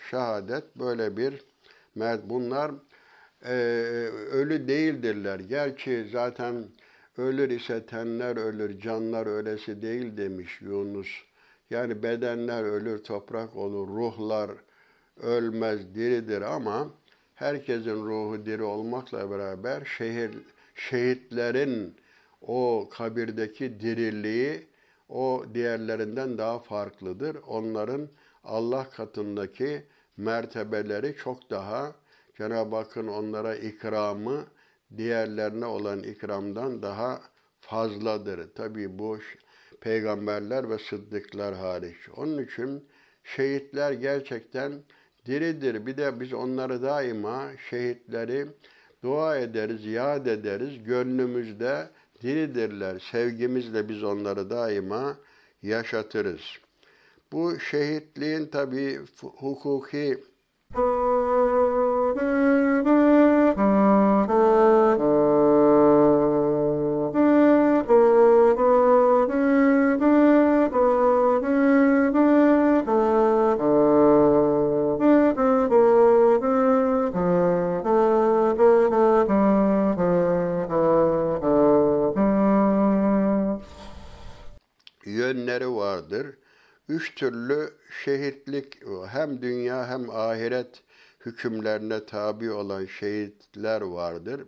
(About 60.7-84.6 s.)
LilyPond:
\new Staff \with { instrumentName = "bassoon" } { \time 4/4 \tempo 4 = 84 b2 cis'4 d'4 | g4 a4 d2~ | d4 d'4 ais4 b4 | cis'4 d'4 b4 cis'4 |
d'4 a4 d2 | d'8 c'8 ais4 c'4 f4 | a4 ais8 a8 g4 f4 | e4 d4 g2 | }